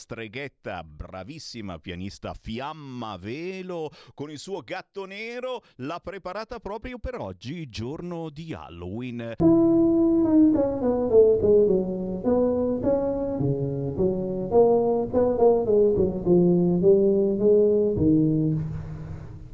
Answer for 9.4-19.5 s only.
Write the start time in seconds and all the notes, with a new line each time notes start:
9.40 E4
10.24 D#4
10.54 C#4
10.82 B3
11.10 A3
11.41 G#3
11.66 F#3
12.24 B3
12.83 C#4
13.39 C#3
13.97 F#3
14.50 A#3
15.13 B3
15.38 A#3
15.65 G#3
15.96 F#3
16.25 F3
16.82 G3
17.38 G#3
17.96 D#3